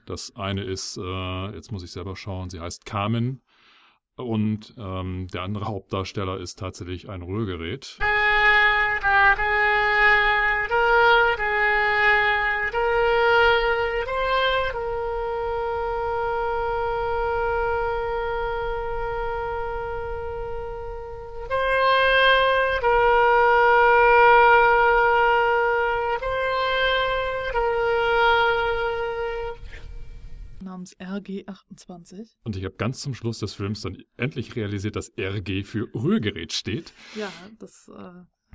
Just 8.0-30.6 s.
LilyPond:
\new Staff \with { instrumentName = "oboe" } { \time 4/4 \tempo 4 = 89 gis'4. g'8 gis'2 | ais'4 gis'2 ais'4~ | ais'4 c''4 ais'2~ | ais'1~ |
ais'1 | c''2 ais'2~ | ais'2. c''4~ | c''4 ais'2. | }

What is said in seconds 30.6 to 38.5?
namens RG28. Und ich habe ganz zum Schluss des Films dann endlich realisiert, dass RG für Rührgerät steht. Ja, das äh,